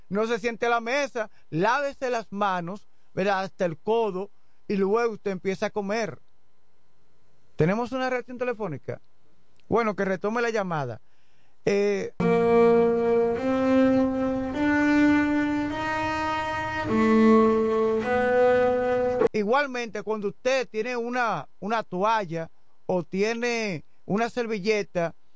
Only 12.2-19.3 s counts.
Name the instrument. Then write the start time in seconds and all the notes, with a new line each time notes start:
double bass
12.20 A#3
13.37 C4
14.54 D4
15.70 D#4
16.88 A3
18.03 B3